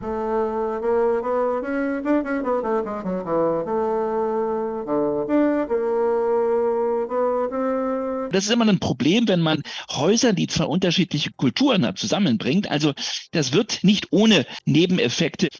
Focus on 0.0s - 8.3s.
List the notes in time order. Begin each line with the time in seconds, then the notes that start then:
0.01 A3
0.81 A#3
1.22 B3
1.61 C#4
2.04 D4
2.23 C#4
2.43 B3
2.62 A3
2.84 G#3
3.03 F#3
3.24 E3
3.64 A3
4.85 D3
5.27 D4
5.68 A#3
7.08 B3
7.49 C4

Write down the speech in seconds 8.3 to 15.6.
das ist immer ein Problem, wenn man Häuser, die zwar unterschiedliche Kulturen hat, zusammenbringt. Also das wird nicht ohne Nebeneffekte